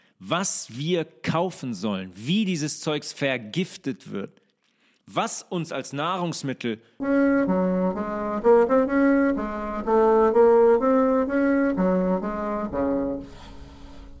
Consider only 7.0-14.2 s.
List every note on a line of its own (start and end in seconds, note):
7.00 7.46 C#4
7.46 7.94 F#3
7.94 8.41 G#3
8.42 8.66 A#3
8.67 8.86 C4
8.86 9.34 C#4
9.36 9.83 G#3
9.85 10.32 A3
10.32 10.79 A#3
10.79 11.26 C4
11.26 11.74 C#4
11.76 12.20 F#3
12.20 12.68 G#3
12.71 13.19 C#3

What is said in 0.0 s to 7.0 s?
was wir kaufen sollen, wie dieses Zeugs vergiftet wird was uns als Nahrungsmittel